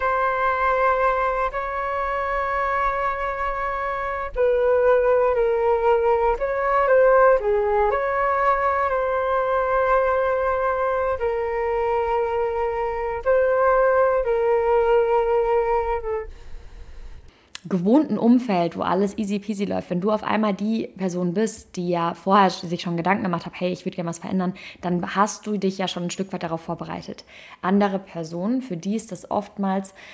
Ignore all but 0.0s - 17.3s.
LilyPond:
\new Staff \with { instrumentName = "flute" } { \time 4/4 \tempo 4 = 118 c''2. cis''4~ | cis''1~ | cis''8 b'2 ais'4.~ | ais'8 cis''4 c''4 gis'4 cis''8~ |
cis''4. c''2~ c''8~ | c''2 ais'2~ | ais'2 c''2 | ais'2.~ ais'8 a'8 | }